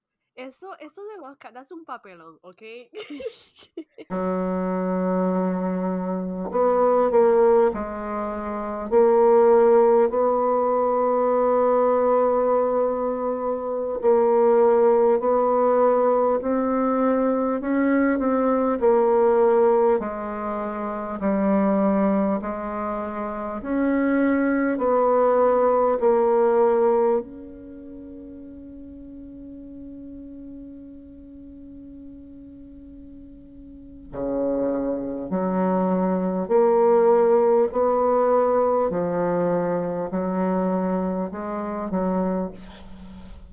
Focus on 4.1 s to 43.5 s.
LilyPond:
\new Staff \with { instrumentName = "bassoon" } { \time 4/4 \tempo 4 = 50 fis2 b8 ais8 gis4 | ais4 b2.~ | b16 ais4 b4 c'4 cis'8 c'16~ | c'16 ais4 gis4 g4 gis8.~ |
gis16 cis'4 b4 ais4 cis'8.~ | cis'1~ | cis'4 cis4 fis4 ais4 | b4 f4 fis4 gis8 fis8 | }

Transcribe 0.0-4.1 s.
Eso, eso Oscar, that's un papelón, okay?